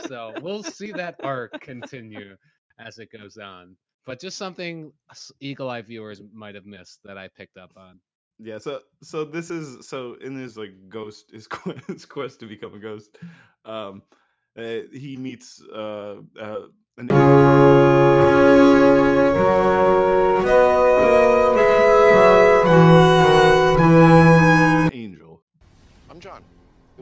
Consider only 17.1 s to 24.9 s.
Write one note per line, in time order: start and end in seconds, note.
17.10 18.21 C#3
17.10 19.33 F4
17.10 19.31 G#4
17.10 20.45 C#5
18.24 19.35 C#4
19.31 20.42 F#3
19.31 21.55 F#4
19.31 20.42 A#4
20.42 20.97 B3
20.42 21.56 D#5
20.48 24.89 B4
21.01 21.55 A#3
21.55 22.10 G#3
21.55 22.66 G#4
21.55 22.65 E5
22.11 22.66 F#3
22.65 23.21 E3
22.65 23.78 F#4
22.65 23.76 F#5
23.21 23.77 D#3
23.77 24.88 E3
23.77 24.34 E4
23.77 24.89 G#5
24.34 24.89 D#4